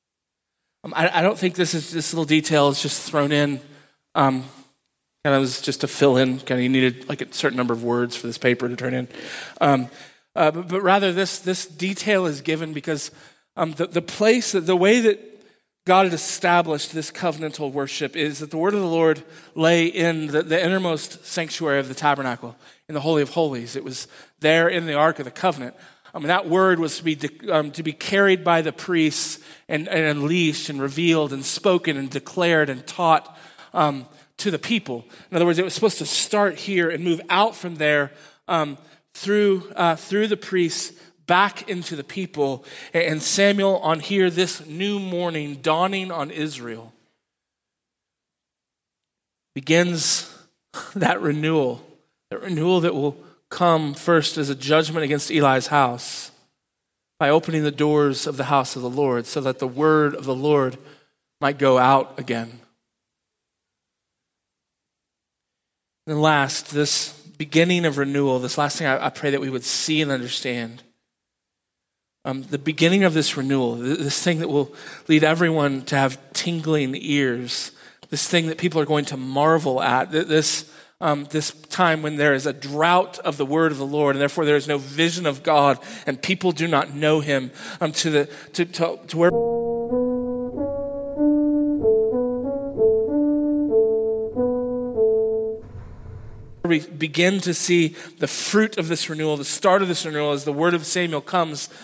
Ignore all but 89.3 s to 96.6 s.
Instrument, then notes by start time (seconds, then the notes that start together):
tuba
89.30 A#3
89.89 B3
90.56 C#4
91.16 D4
91.81 A3
92.11 B3
92.43 C#4
92.77 A3
93.07 D4
93.69 A3
94.35 B3
94.94 A3